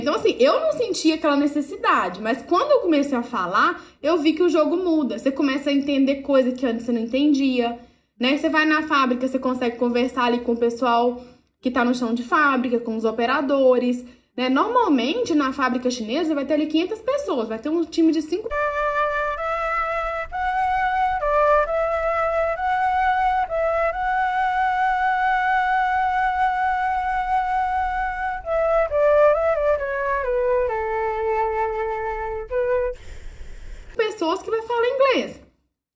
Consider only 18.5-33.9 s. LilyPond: \new Staff \with { instrumentName = "flute" } { \time 4/4 \tempo 4 = 133 d''2 e''2 | fis''2 d''4 e''4~ | e''4 fis''2 e''4 | fis''1~ |
fis''1~ | fis''2 e''4 d''4 | e''8 d''8 cis''4 b'4 a'4~ | a'2. b'4 | }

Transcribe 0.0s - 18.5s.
Então, assim, eu não sentia aquela necessidade, mas quando eu comecei a falar, eu vi que o jogo muda. Você começa a entender coisas que antes você não entendia. Né? Você vai na fábrica, você consegue conversar ali com o pessoal que tá no chão de fábrica, com os operadores. Né? Normalmente, na fábrica chinesa, vai ter ali 500 pessoas, vai ter um time de 5